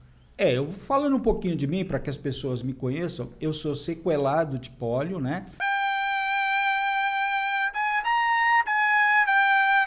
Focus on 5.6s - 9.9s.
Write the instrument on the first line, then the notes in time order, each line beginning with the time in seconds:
trumpet
5.60 G5
7.73 G#5
8.04 A#5
8.66 G#5
9.26 G5